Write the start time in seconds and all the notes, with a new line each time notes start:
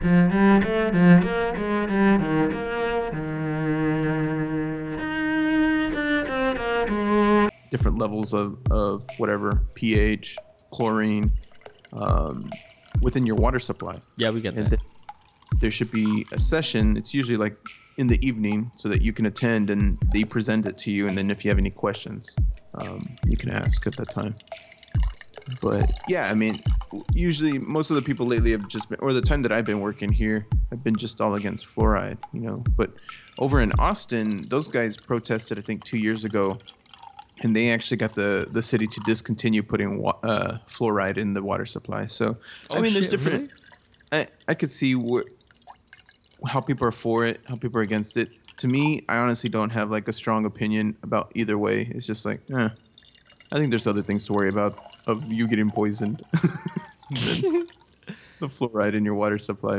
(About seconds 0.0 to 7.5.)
0.03 F3
0.30 G3
0.63 A3
0.93 F3
1.22 A#3
1.57 G#3
1.88 G3
2.19 D#3
2.52 A#3
3.12 D#3
4.98 D#4
5.93 D4
6.28 C4
6.55 A#3
6.88 G#3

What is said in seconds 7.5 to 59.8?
different levels of, of whatever pH, chlorine um, within your water supply. Yeah, we get And that. th- there should be a session. It's usually like in the evening so that you can attend and they present it to you. And then if you have any questions, um, you can ask at that time. But yeah, I mean, usually most of the people lately have just been, or the time that I've been working here, have been just all against fluoride, you know. But over in Austin, those guys protested, I think, two years ago, and they actually got the the city to discontinue putting wa- uh, fluoride in the water supply. So I Oh, mean, there's different. really? I I could see where how people are for it, how people are against it. To me, I honestly don't have like a strong opinion about either way. It's just like, eh. I think there's other things to worry about of you getting poisoned the fluoride in your water supply.